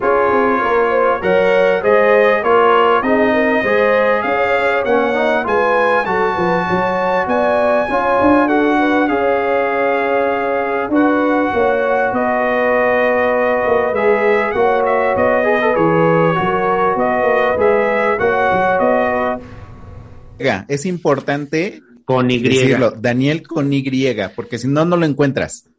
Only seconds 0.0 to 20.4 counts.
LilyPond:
<<
  \new Staff \with { instrumentName = "trumpet" } { \time 4/4 \tempo 4 = 99 cis''2 fis''4 dis''4 | cis''4 dis''2 f''4 | fis''4 gis''4 a''2 | gis''2 fis''4 f''4~ |
f''2 fis''2 | dis''2. e''4 | fis''8 e''8 dis''4 cis''2 | dis''4 e''4 fis''4 dis''4 | }
  \new Staff \with { instrumentName = "horn" } { \time 4/4 gis'4 ais'8 c''8 cis''4 c''4 | ais'4 gis'8 ais'8 c''4 cis''4~ | cis''4 b'4 a'8 b'8 cis''4 | d''4 cis''4 a'8 b'8 cis''4~ |
cis''2 b'4 cis''4 | b'1 | cis''4. b'4. ais'4 | b'2 cis''4. b'8 | }
  \new Staff \with { instrumentName = "trombone" } { \time 4/4 f'2 ais'4 gis'4 | f'4 dis'4 gis'2 | cis'8 dis'8 f'4 fis'2~ | fis'4 f'4 fis'4 gis'4~ |
gis'2 fis'2~ | fis'2. gis'4 | fis'4. gis'16 a'16 gis'4 fis'4~ | fis'4 gis'4 fis'2 | }
  \new Staff \with { instrumentName = "tuba" } { \time 4/4 cis'8 c'8 ais4 fis4 gis4 | ais4 c'4 gis4 cis'4 | ais4 gis4 fis8 f8 fis4 | b4 cis'8 d'4. cis'4~ |
cis'2 d'4 ais4 | b2~ b8 ais8 gis4 | ais4 b4 e4 fis4 | b8 ais8 gis4 ais8 fis8 b4 | }
>>